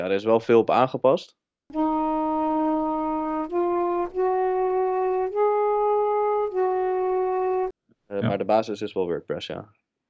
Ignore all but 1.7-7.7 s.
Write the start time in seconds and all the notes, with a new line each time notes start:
1.70 D#4
3.47 F4
4.11 F#4
5.29 G#4
6.49 F#4